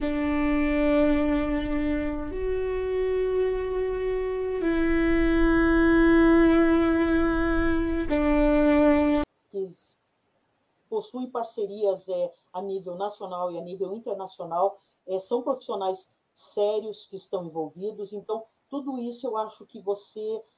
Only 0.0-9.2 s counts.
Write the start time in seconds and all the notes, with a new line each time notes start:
0.01 D4
2.31 F#4
4.62 E4
8.09 D4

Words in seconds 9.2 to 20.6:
que possuem parcerias é, a nível nacional e a nível internacional, é, são profissionais sérios que estão envolvidos, então tudo isso eu acho que você